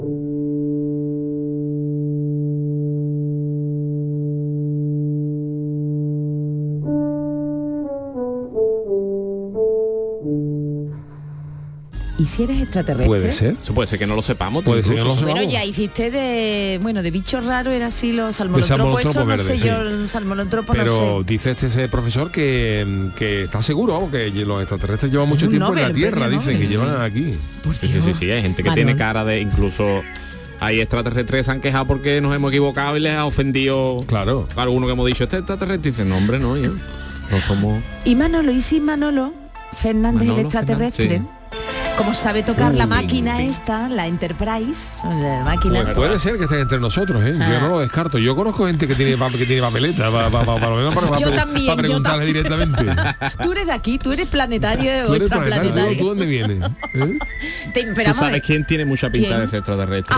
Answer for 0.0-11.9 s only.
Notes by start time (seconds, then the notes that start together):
0.00 D3
6.85 D4
7.82 C#4
8.14 B3
8.53 A3
8.85 G3
9.53 A3
10.21 D3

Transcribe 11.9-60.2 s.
¿y si eres extraterrestre? Puede ser. Eso puede ser que no lo sepamos. Puede ser que no lo incluso. sepamos. Bueno, ya hiciste de, bueno, de bicho raro era así los salmonotropos, salmonotropo eso no verde, sé sí. yo, el salmonotropos Pero no sé. dice este ese profesor que, que está seguro, vamos, que los extraterrestres llevan mucho tiempo en la Tierra, dicen Nobel. que llevan aquí. Por Sí, sí, sí, sí, hay gente que Manol. tiene cara de incluso hay extraterrestres que se han quejado porque nos hemos equivocado y les ha ofendido Claro. claro uno que hemos dicho este extraterrestre y dice no hombre no yo". No somos... Y Manolo, ¿y si Manolo Fernández, el Manolo extraterrestre? Fernández, Como sabe tocar la máquina esta, la Enterprise, la máquina... Pues puede ser que estén entre nosotros, ¿eh? Ah. Yo no lo descarto. Yo conozco gente que tiene, que tiene papeleta para, para, para, lo menos para, para Yo también, yo preguntarle directamente. Tú eres de aquí, tú eres planetario ¿Tú o extraplanetario. ¿Tú, dónde vienes? ¿Eh? Te- ¿Tú pero sabes quién tiene mucha pinta ¿Quién? de ser extraterrestre?